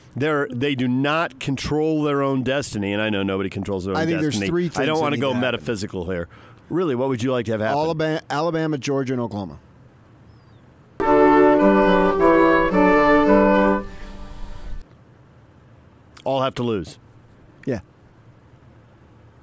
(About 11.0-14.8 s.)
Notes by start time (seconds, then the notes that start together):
11.00 D3 D4 F#4 A4
11.58 G3 G4 B4
11.85 F#3
12.16 E3 E4 C#5
12.70 F#3 D4 A4 D5
12.95 D3
13.26 G3 B4
13.53 G4